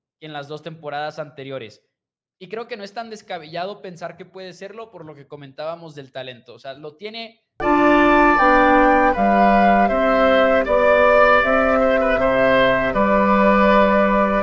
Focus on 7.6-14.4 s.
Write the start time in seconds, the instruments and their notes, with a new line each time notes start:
7.60 bassoon D4, clarinet F4, oboe D5, flute A5
8.38 bassoon B3, clarinet D4, flute G5
9.12 bassoon G3, clarinet G4, oboe B4, flute F5
9.88 bassoon C4, oboe C5, flute E5
10.64 bassoon B3, oboe D5, flute D5
11.43 bassoon C4, flute E5
11.80 oboe C5
12.00 oboe B4
12.16 bassoon C3, oboe C5
12.93 bassoon G3, oboe B4, flute D5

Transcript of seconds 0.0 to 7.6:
que en las dos temporadas anteriores. Y creo que no es tan descabellado pensar que puede serlo por lo que comentábamos del talento. O sea, lo tiene